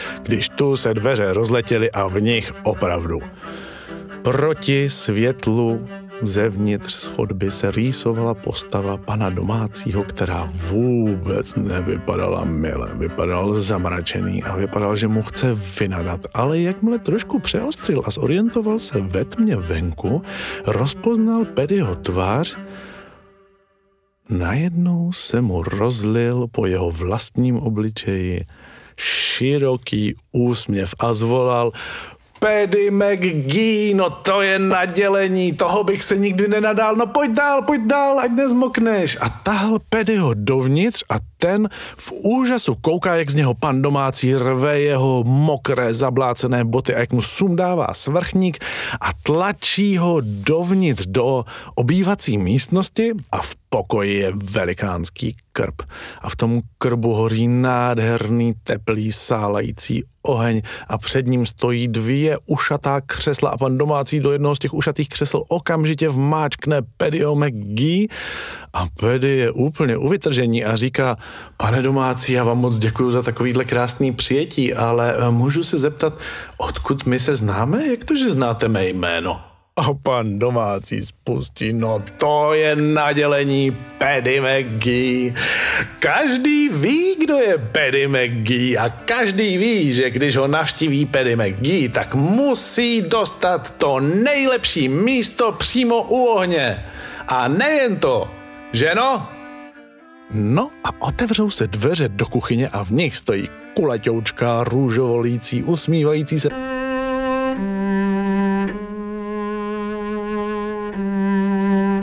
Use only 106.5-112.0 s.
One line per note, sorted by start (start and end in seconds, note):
106.50 107.56 C4
107.56 108.67 G3
108.70 110.92 G#3
110.94 112.02 G3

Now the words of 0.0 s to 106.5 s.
když tu se dveře rozletěly a v nich opravdu. Proti světlu Zevnitř schodby se rýsovala postava pana domácího, která vůbec nevypadala mile. Vypadal zamračený a vypadal, že mu chce vynadat. Ale jakmile trošku přeostřil a zorientoval se ve tmě venku, rozpoznal Pedyho tvář, Najednou se mu rozlil po jeho vlastním obličeji široký úsměv a zvolal Paddy McGee, no to je nadělení, toho bych se nikdy nenadal, no pojď dál, pojď dál, ať nezmokneš. A tahal Paddyho dovnitř a ten v úžasu kouká, jak z něho pan domácí rve jeho mokré zablácené boty a jak mu sundává svrchník a tlačí ho dovnitř do obývací místnosti a v pokoji je velikánský krb. A v tom krbu hoří nádherný, teplý, sálající oheň a před ním stojí dvě ušatá křesla a pan domácí do jednoho z těch ušatých křesel okamžitě vmáčkne Pedio McGee a Pedy je úplně uvytržení a říká, pane domácí, já vám moc děkuji za takovýhle krásný přijetí, ale eh, můžu se zeptat, odkud my se známe? Jak to, že znáte mé jméno? A pan domácí spustí, no to je nadělení Paddy McGee. Každý ví, kdo je Paddy McGee a každý ví, že když ho navštíví Paddy McGee, tak musí dostat to nejlepší místo přímo u ohně. A nejen to, že no? No a otevřou se dveře do kuchyně a v nich stojí kulaťoučka, růžovolící, usmívající se